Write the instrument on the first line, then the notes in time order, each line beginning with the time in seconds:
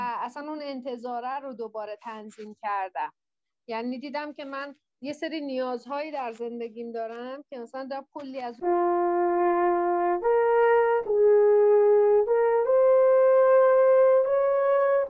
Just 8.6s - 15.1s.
horn
8.61 F4
10.21 A#4
11.06 G#4
12.26 A#4
12.65 C5
14.24 C#5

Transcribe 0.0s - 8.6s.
اصلا اون انتظاره رو دوباره تنظیم کردم. یعنی دیدم که من یه سری نیازهایی در زندگیم دارم که مثلا دارم کلی از